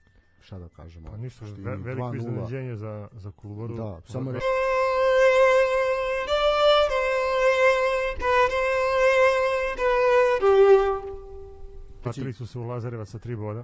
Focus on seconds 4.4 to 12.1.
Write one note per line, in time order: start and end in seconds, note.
4.40 6.27 C5
6.27 6.89 D5
6.89 8.15 C5
8.20 8.49 B4
8.49 9.76 C5
9.77 10.39 B4
10.39 11.03 G4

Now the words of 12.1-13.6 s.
Vratili su se u Lazarevac sa tri boda.